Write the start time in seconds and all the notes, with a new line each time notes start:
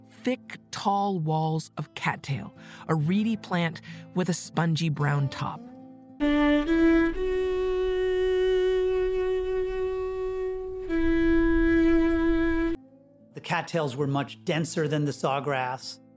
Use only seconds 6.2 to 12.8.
6.20 D4
6.66 E4
7.15 F#4
10.88 E4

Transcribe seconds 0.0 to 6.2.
thick, tall walls of cattail, a reedy plant with a spongy brown top.